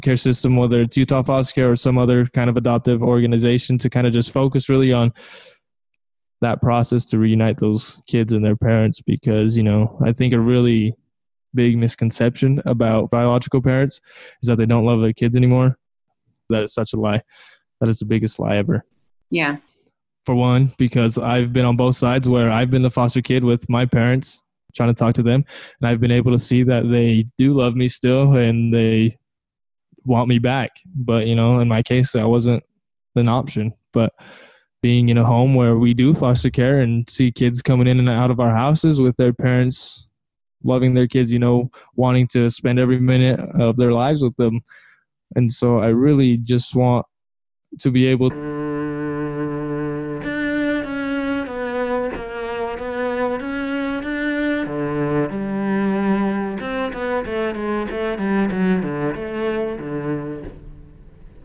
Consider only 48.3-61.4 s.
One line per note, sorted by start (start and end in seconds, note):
48.30 50.21 D3
50.23 50.84 D4
50.84 51.46 C#4
51.46 52.10 B3
52.16 52.78 A#3
52.78 53.40 B3
53.40 54.03 C#4
54.03 54.66 D4
54.66 55.30 D3
55.30 56.57 G3
56.60 56.92 C4
56.93 57.24 B3
57.25 57.55 A3
57.55 57.87 G#3
57.90 58.18 A3
58.18 58.50 G3
58.50 58.82 F#3
58.82 59.14 D3
59.15 59.78 A3
59.79 60.43 D3